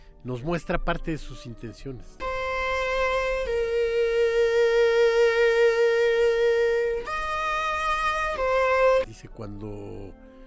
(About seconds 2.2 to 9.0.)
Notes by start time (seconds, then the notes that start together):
2.20 C5
3.46 A#4
7.06 D#5
8.37 C5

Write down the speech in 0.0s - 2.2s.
nos muestra parte de sus intenciones.